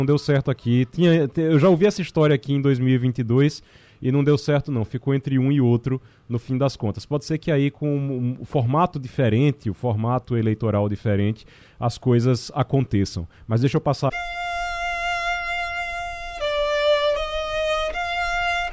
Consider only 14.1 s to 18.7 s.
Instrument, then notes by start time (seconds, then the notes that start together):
violin
14.11 F5
16.40 D5
17.16 D#5
17.93 F5